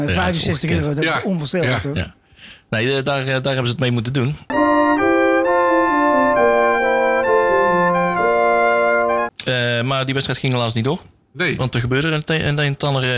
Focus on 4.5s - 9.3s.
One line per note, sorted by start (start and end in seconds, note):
4.50 5.00 D4
4.50 4.97 F4
4.50 4.95 D5
4.50 4.97 A#5
4.97 5.45 E4
4.97 5.42 G4
4.97 5.89 C5
4.97 5.43 G5
5.44 5.66 F4
5.44 6.81 F4
5.44 6.35 A5
5.66 5.88 E4
5.88 6.11 D4
5.88 6.78 D5
6.11 6.34 C4
6.35 7.26 A#3
6.35 7.23 G5
6.78 7.26 E4
6.78 8.14 C5
7.23 7.48 A3
7.23 9.29 F4
7.23 7.91 A5
7.49 7.68 G3
7.68 8.13 F3
7.94 8.15 G5
8.15 9.29 A#3
8.15 9.29 D5
8.15 9.06 F5
9.08 9.17 G5
9.17 9.28 G#5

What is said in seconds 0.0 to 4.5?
Ja, 65 het is euro, dat Ja. is onvoorstelbaar, Ja. toch? Ja. Nee, eh, daar, eh, daar hebben ze het mee moeten doen.